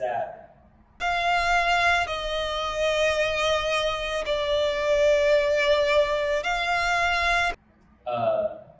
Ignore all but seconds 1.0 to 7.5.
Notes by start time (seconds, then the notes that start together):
1.00 F5
2.06 D#5
4.25 D5
6.43 F5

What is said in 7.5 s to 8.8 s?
uh,